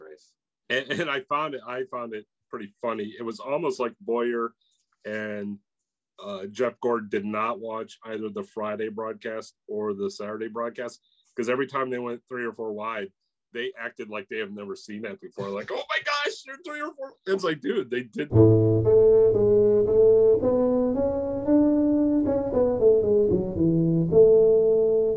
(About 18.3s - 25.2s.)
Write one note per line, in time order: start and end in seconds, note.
18.32 18.84 A2
18.84 19.33 A3
19.33 19.86 G#3
19.86 20.39 A3
20.42 20.94 B3
20.94 21.45 C#4
21.45 22.24 D4
22.26 22.52 C#4
22.53 22.79 B3
22.79 23.02 A3
23.02 23.28 G#3
23.30 23.55 F#3
23.55 24.08 E3
24.11 25.16 A3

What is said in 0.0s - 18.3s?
race. and, and I found it. I found it pretty funny. It was almost like Bowyer and uh, Jeff Gordon did not watch either the Friday broadcast or the Saturday broadcast because every time they went three or four wide, they acted like they have never seen that before. Like, oh my gosh, you're three or four. It's like, dude, they did